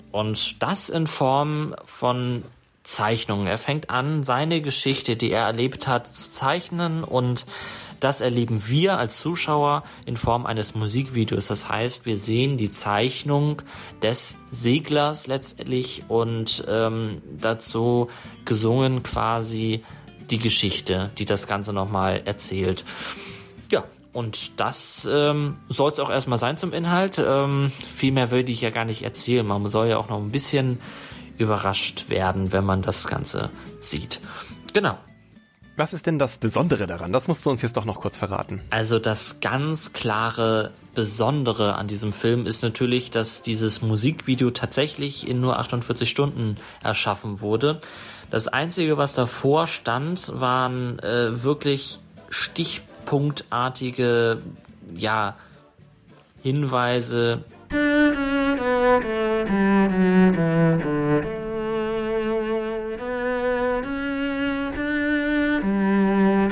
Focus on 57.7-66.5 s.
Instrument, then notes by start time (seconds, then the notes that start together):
cello
57.72 D4
58.14 C#4
58.57 B3
59.02 A3
59.48 G3
59.89 F#3
60.35 E3
60.83 D3
61.23 A3
62.98 B3
63.83 C#4
64.75 D4
65.62 G3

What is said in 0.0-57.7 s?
Und das in Form von Zeichnungen. Er fängt an, seine Geschichte, die er erlebt hat, zu zeichnen und das erleben wir als Zuschauer in Form eines Musikvideos. Das heißt, wir sehen die Zeichnung des Seglers letztlich und ähm, dazu gesungen quasi die Geschichte, die das Ganze nochmal erzählt. Ja, und das ähm, soll es auch erstmal sein zum Inhalt. Ähm, viel mehr würde ich ja gar nicht erzählen. Man soll ja auch noch ein bisschen überrascht werden, wenn man das Ganze sieht. Genau. Was ist denn das Besondere daran? Das musst du uns jetzt doch noch kurz verraten. Also das ganz klare Besondere an diesem Film ist natürlich, dass dieses Musikvideo tatsächlich in nur 48 Stunden erschaffen wurde. Das Einzige, was davor stand, waren äh, wirklich stichpunktartige ja, Hinweise